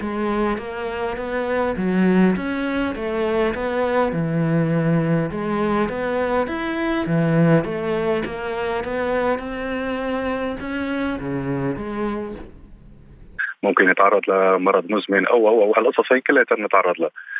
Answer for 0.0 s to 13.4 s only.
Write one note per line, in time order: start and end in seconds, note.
0.00 0.57 G#3
0.57 1.16 A#3
1.16 1.75 B3
1.76 2.35 F#3
2.36 2.95 C#4
2.95 3.54 A3
3.54 4.12 B3
4.12 5.30 E3
5.31 5.89 G#3
5.89 6.47 B3
6.47 7.06 E4
7.06 7.64 E3
7.64 8.23 A3
8.25 8.84 A#3
8.84 9.39 B3
9.39 10.56 C4
10.60 11.19 C#4
11.19 11.76 C#3
11.76 12.34 G#3